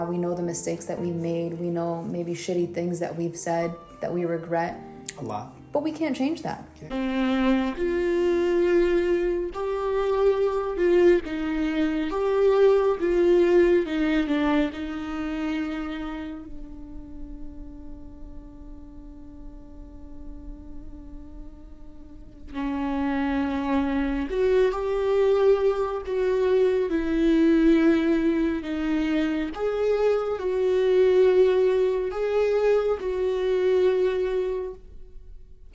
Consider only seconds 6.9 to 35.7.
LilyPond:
\new Staff \with { instrumentName = "viola" } { \time 4/4 \tempo 4 = 69 c'4 f'2 g'4~ | g'8 f'8 dis'4 g'4 f'4 | dis'8 d'8 dis'2 d'4~ | d'1~ |
d'2 cis'2 | fis'8 g'4. fis'4 e'4~ | e'4 dis'4 gis'4 fis'4~ | fis'4 gis'4 fis'2 | }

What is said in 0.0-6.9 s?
We know the mistakes that we made. We know maybe shitty things that we've said that we regret. A lot. But we can't change that.